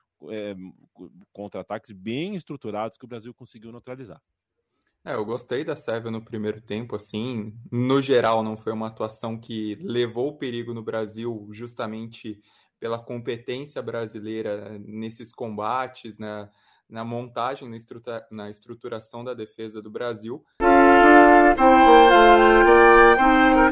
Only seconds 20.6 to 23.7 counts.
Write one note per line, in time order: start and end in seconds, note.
20.60 21.01 C#4
20.60 21.55 F4
20.60 21.55 A4
20.60 21.56 F5
21.01 21.55 D4
21.56 21.84 C4
21.56 22.07 E4
21.56 22.64 C5
21.56 22.10 G5
21.85 22.12 A#3
22.07 22.64 A3
22.07 23.15 F4
22.07 22.36 F5
22.36 23.71 G5
22.64 23.17 A#3
22.64 23.16 D5
23.16 23.71 C4
23.16 23.72 D#4
23.16 23.56 C5
23.56 23.69 A#4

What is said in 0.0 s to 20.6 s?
é, contra-ataques bem estruturados que o Brasil conseguiu neutralizar. É, eu gostei da Sérvia no primeiro tempo, assim, no geral não foi uma atuação que levou o perigo no Brasil justamente pela competência brasileira nesses combates, na, na montagem, na, estrutura, na estruturação da defesa do Brasil,